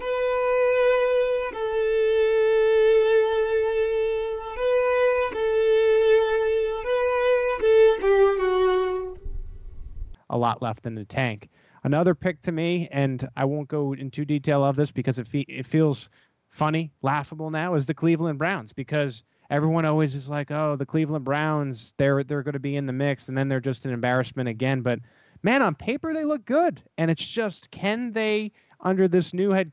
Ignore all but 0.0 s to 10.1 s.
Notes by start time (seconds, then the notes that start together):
0.00 B4
1.52 A4
4.56 B4
5.32 A4
6.83 B4
7.60 A4
8.01 G4
8.38 F#4